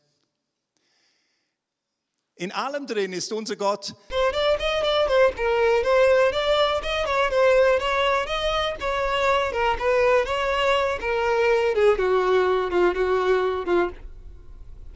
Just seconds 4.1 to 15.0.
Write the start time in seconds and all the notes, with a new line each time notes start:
4.10 C5
4.32 D5
4.59 D#5
4.83 D5
5.07 C5
5.37 A#4
5.83 C5
6.32 D5
6.82 D#5
7.06 C#5
7.30 C5
7.79 C#5
8.26 D#5
8.80 C#5
9.52 A#4
9.78 B4
10.25 C#5
11.00 A#4
11.74 G#4
11.98 F#4
12.70 F4
12.94 F#4
13.65 F4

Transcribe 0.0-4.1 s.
In allem drin ist unser Gott,